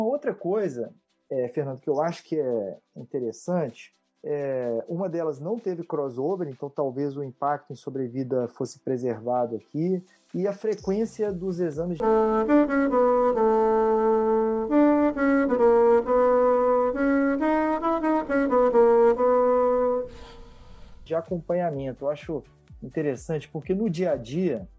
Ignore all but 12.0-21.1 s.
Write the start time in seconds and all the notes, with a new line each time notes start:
12.00 A3
12.47 D4
12.67 C#4
12.89 B3
13.34 A3
14.68 D4
15.15 C#4
15.47 B3
15.57 A#3
16.05 B3
16.93 C#4
17.39 D#4
17.81 E4
18.01 D#4
18.28 C#4
18.48 B3
18.71 A#3
19.15 B3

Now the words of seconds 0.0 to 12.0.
outra coisa, é, Fernando, que eu acho que é interessante é, uma delas não teve crossover, então talvez o impacto em sobrevida fosse preservado aqui. E a frequência dos exames